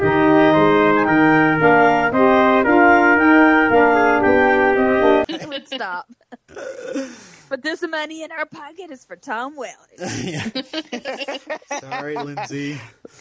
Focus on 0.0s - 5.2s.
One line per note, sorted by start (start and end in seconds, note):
0.00 0.55 D#3
0.00 1.57 D#4
0.00 0.53 G4
0.00 0.93 D#5
0.53 1.07 G#3
0.53 1.06 C5
0.95 1.04 G#5
1.04 1.60 D#3
1.04 2.12 A#4
1.04 1.57 G5
1.57 2.11 A#3
1.57 2.10 D4
1.57 2.11 F5
2.11 2.64 C4
2.11 2.64 G4
2.11 2.64 C5
2.11 2.64 D#5
2.64 3.16 D4
2.64 3.16 F4
2.64 3.94 A#4
2.64 3.18 F5
3.16 3.68 D#4
3.16 3.70 G5
3.70 4.23 A#3
3.70 4.75 D4
3.70 4.21 F5
3.94 4.21 G#4
4.21 4.76 B3
4.21 5.25 G4
4.21 4.74 G5
4.75 5.01 C4
4.75 4.99 C4
4.75 5.25 D#5
4.99 5.25 A#3
4.99 5.25 D4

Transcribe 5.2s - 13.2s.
it would stop. but this money in our pocket is for Tom Welling. Sorry, Lindsay.